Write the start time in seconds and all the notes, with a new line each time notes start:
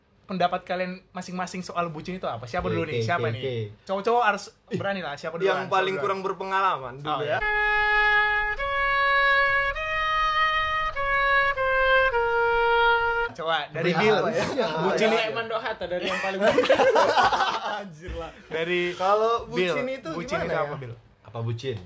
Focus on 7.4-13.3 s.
7.40 G#4
8.58 C#5
9.74 D#5
10.95 C#5
11.56 C5
12.12 A#4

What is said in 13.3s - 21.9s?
ya. Coba dari Bill. ya? Bucin Ini ini Eman Dohata dari yang paling Anjir lah. dari Kalau Bill. bucin itu bucin gimana itu ya? apa, Bill? Apa bucin?